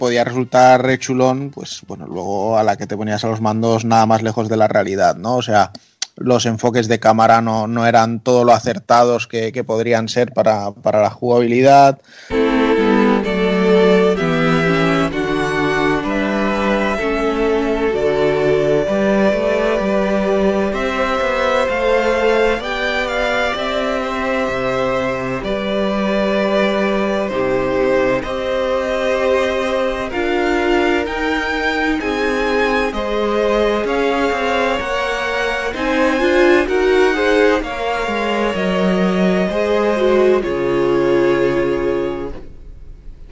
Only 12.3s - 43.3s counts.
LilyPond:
<<
  \new Staff \with { instrumentName = "violin" } { \time 4/4 \tempo 4 = 64 a'4 d''4 e''4 fis''4 | e''2 d''2~ | d''4 e''4 f''4 g''8 f''8 | e''2 d''2 |
c''4 dis''2 f''4 | g''4 gis''4 dis''4 f''4 | fis''4 gis''4 fis''4 f''4 | dis''2 cis''2 | }
  \new Staff \with { instrumentName = "violin" } { \time 4/4 e'4 a'4 g'4 fis'4 | b'4 a'2 b'4~ | b'4 c''2 d''4~ | d''8 c''4. b'2 |
g'4 c''2 ais'4~ | ais'4 gis'4 c''4 cis''4~ | cis''4 c''4 ais'8 c''8 cis''4~ | cis''4 c''4 gis'2 | }
  \new Staff \with { instrumentName = "viola" } { \time 4/4 c'8 b8 a4 b8 cis'8 d'4~ | d'4 cis'4 fis'4 g'4~ | g'2 a'4 g'4~ | g'1 |
dis'4 g'2 f'4 | dis'2 gis'2 | ais'4 dis'8 f'8 fis'8 gis'8 ais'4~ | ais'4 gis'8 fis'8 f'2 | }
  \new Staff \with { instrumentName = "cello" } { \time 4/4 a8 g8 fis4 e4 d4 | g4 a4 d4 g8 a8 | g4 c'8 b8 a4 b4 | c'4 c4 g2 |
c4 c'2 d'4 | dis'4 c'4 gis4 cis'8 c'8 | ais4 c'8 d'8 dis'4 ais8 gis8 | fis4 gis4 cis2 | }
>>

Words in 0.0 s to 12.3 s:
podía resultar re chulón, pues bueno, luego a la que te ponías a los mandos nada más lejos de la realidad, ¿no? O sea, los enfoques de cámara no, no eran todo lo acertados que, que podrían ser para, para la jugabilidad.